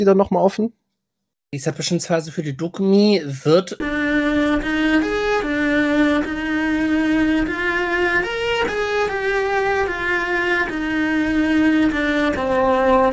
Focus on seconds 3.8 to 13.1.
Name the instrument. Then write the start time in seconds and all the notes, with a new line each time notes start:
cello
3.80 D4
4.62 D#4
5.02 G#4
5.42 D4
6.24 D#4
7.46 F4
8.23 A#4
8.68 G#4
9.08 G4
9.87 F4
10.69 D#4
11.92 D4
12.36 C4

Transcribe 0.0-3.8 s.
dann nochmal offen? Die Submissionsphase für die Dokumi wird